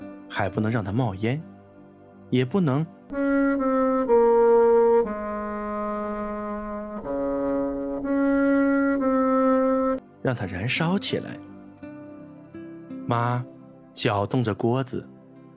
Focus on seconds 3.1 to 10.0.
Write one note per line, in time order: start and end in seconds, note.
3.10 3.57 C#4
3.57 4.06 C4
4.06 5.04 A#3
5.04 7.00 G#3
7.03 8.01 C#3
8.02 8.99 C#4
8.99 9.97 C4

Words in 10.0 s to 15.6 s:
让它燃烧起来。妈搅动着锅子，